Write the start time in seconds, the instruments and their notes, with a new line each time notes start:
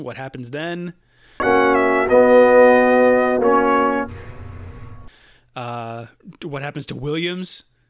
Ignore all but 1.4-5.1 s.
1.40 tuba A#3, trombone C#4, horn F#4, trumpet F#5
1.74 trumpet E5
2.09 trombone B3, tuba B3, trumpet D#5
3.38 tuba A#3, trombone C#4, trumpet C#5